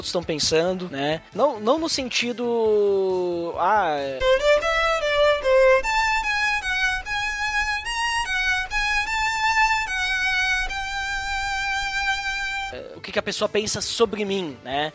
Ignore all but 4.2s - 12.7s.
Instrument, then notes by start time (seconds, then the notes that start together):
violin
4.20 C5
4.39 D5
4.61 E5
5.00 D5
5.42 C5
5.83 A5
6.23 G#5
6.61 F#5
7.05 G#5
7.84 A#5
8.25 F#5
8.70 G#5
9.06 A5
9.86 F#5
10.69 G5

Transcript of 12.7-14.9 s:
o que, que a pessoa pensa sobre mim, né?